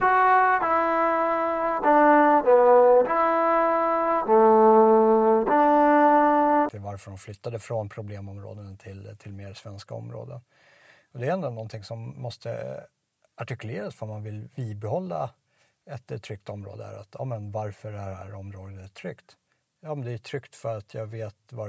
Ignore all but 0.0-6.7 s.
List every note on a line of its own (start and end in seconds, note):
0.00 0.61 F#4
0.61 1.82 E4
1.83 2.44 D4
2.44 3.05 B3
3.05 4.25 E4
4.25 5.47 A3
5.48 6.69 D4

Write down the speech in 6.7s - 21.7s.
till varför de flyttade från problemområden till, till mer svenska områden. Och det är ändå någonting som måste artikuleras för man vill bibehålla ett tryggt område. Är att, ja, men varför är det här området tryggt? Ja, men det är tryggt för att jag vet vad